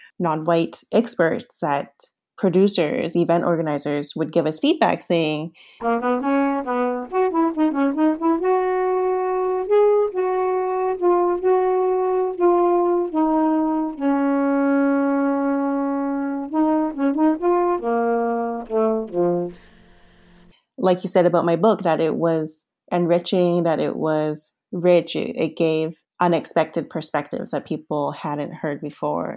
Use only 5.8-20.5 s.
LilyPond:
\new Staff \with { instrumentName = "saxophone" } { \time 4/4 \tempo 4 = 140 ais8 b8 cis'4 b4 fis'8 e'8 | dis'8 cis'8 dis'8 e'8 fis'2~ | fis'4 gis'4 fis'2 | f'4 fis'2~ fis'16 f'8.~ |
f'4 dis'2 cis'4~ | cis'1~ | cis'4 dis'4 cis'8 dis'8 f'4 | ais2 a4 f4 | }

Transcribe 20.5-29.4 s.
like you said about my book, that it was enriching, that it was rich, it, it gave unexpected perspectives that people hadn't heard before.